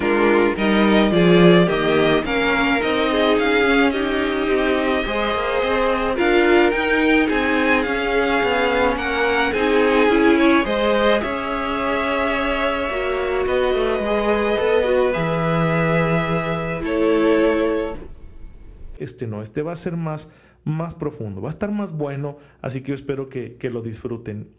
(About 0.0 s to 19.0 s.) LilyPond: <<
  \new Staff \with { instrumentName = "violin" } { \time 4/4 \tempo 4 = 107 ais'4 dis''4 d''4 dis''4 | f''4 dis''4 f''4 dis''4~ | dis''2. f''4 | g''4 gis''4 f''2 |
fis''4 gis''2 dis''4 | e''1 | dis''2. e''4~ | e''2 cis''2 | }
  \new Staff \with { instrumentName = "violin" } { \time 4/4 f'4 ais'4 gis'4 g'4 | ais'4. gis'4. g'4~ | g'4 c''2 ais'4~ | ais'4 gis'2. |
ais'4 gis'4. cis''8 c''4 | cis''1 | b'1~ | b'2 a'2 | }
  \new Staff \with { instrumentName = "viola" } { \time 4/4 d'4 dis'4 f'4 ais4 | cis'4 dis'4. cis'8 dis'4~ | dis'4 gis'2 f'4 | dis'2 cis'2~ |
cis'4 dis'4 e'4 gis'4~ | gis'2. fis'4~ | fis'4 gis'4 a'8 fis'8 gis'4~ | gis'2 e'2 | }
  \new Staff \with { instrumentName = "cello" } { \time 4/4 gis4 g4 f4 dis4 | ais4 c'4 cis'2 | c'4 gis8 ais8 c'4 d'4 | dis'4 c'4 cis'4 b4 |
ais4 c'4 cis'4 gis4 | cis'2. ais4 | b8 a8 gis4 b4 e4~ | e2 a2 | }
>>